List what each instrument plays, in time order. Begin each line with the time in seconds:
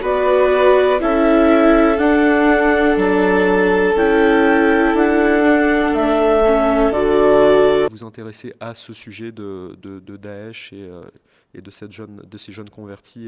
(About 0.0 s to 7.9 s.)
0.00 bassoon B3, viola F#4, violin B4, clarinet D5
0.99 bassoon C#4, viola E4, violin A4, clarinet E5
1.97 bassoon D4, viola D4, clarinet F#5
2.96 bassoon F#3, clarinet A5
3.95 bassoon C#4, viola E4, clarinet G5
4.93 bassoon D4, clarinet F#5
5.43 viola D4
5.92 bassoon A3, clarinet E5
6.45 viola C#4
6.90 bassoon D3, viola F#4, clarinet D5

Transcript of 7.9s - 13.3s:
vous intéresser à ce sujet de, Daesh et, de ces jeunes convertis